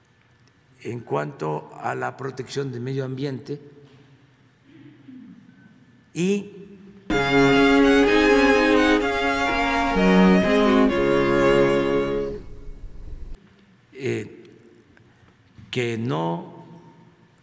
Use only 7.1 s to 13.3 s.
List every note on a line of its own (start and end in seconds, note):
7.10 7.56 C#3
7.10 8.07 C#4
7.10 9.45 G#4
7.10 7.81 F5
7.56 8.03 C#4
7.83 8.06 F#5
8.06 9.01 C4
8.06 8.29 D#4
8.06 8.75 G#5
8.29 8.53 C#4
8.54 9.01 D#4
8.75 8.99 F#5
9.01 9.48 C#4
9.01 10.42 C#4
9.01 9.96 F5
9.45 9.94 A#3
9.45 10.39 A#4
9.94 10.41 F#3
9.94 10.88 D#5
10.42 10.90 G#3
10.42 10.91 C4
10.42 10.66 G#4
10.66 10.89 F#4
10.88 12.32 C#3
10.88 12.35 G#3
10.88 12.30 F4
10.88 12.30 C#5